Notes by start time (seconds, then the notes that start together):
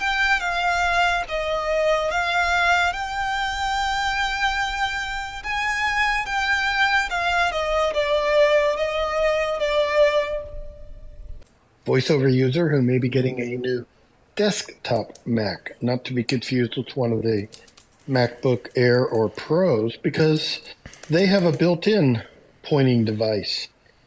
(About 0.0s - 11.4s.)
0.00 G5
0.40 F5
1.28 D#5
2.10 F5
2.92 G5
5.43 G#5
6.25 G5
7.09 F5
7.51 D#5
7.94 D5
8.76 D#5
9.59 D5